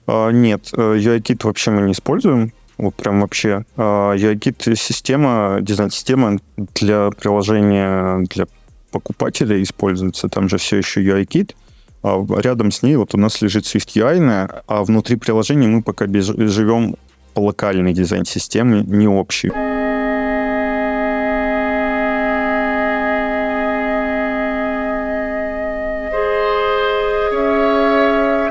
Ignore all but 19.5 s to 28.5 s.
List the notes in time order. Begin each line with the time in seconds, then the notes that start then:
19.50 G#3 C4 G#4 D#5
26.11 G#4 C5
27.30 C#4 C#5 E5